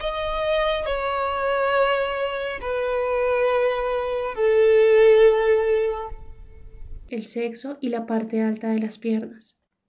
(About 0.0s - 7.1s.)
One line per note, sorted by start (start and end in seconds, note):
0.00 0.85 D#5
0.85 2.59 C#5
2.61 4.34 B4
4.34 6.08 A4